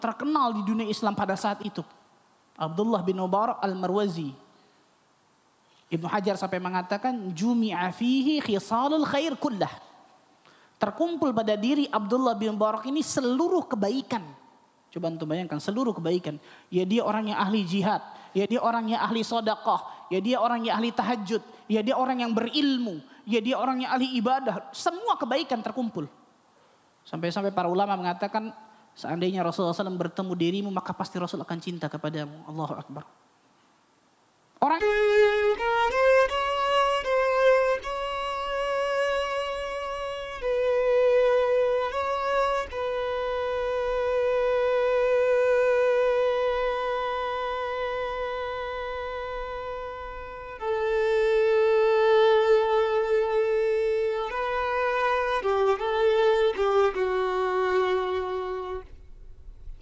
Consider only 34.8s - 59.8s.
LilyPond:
\new Staff \with { instrumentName = "violin" } { \time 4/4 \tempo 4 = 80 gis'4 ais'8 c''8 cis''4 c''4 | cis''2.~ cis''8 b'8~ | b'4. cis''4 b'4.~ | b'1~ |
b'1~ | b'4 a'2.~ | a'2 b'4. g'8 | a'4 g'8 fis'2~ fis'8 | }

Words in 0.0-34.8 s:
terkenal di dunia Islam pada saat itu. Abdullah bin Mubarak al-Marwazi. Ibnu Hajar sampai mengatakan jumi'a fihi khisalul khair kullah terkumpul pada diri Abdullah bin Barak ini seluruh kebaikan. Coba untuk bayangkan seluruh kebaikan. Ya dia orang yang ahli jihad. Ya dia orang yang ahli sodakoh. Ya dia orang yang ahli tahajud. Ya dia orang yang berilmu. Ya dia orang yang ahli ibadah. Semua kebaikan terkumpul. Sampai-sampai para ulama mengatakan seandainya Rasulullah SAW bertemu dirimu maka pasti Rasul akan cinta kepadamu. Allahu Akbar. Orang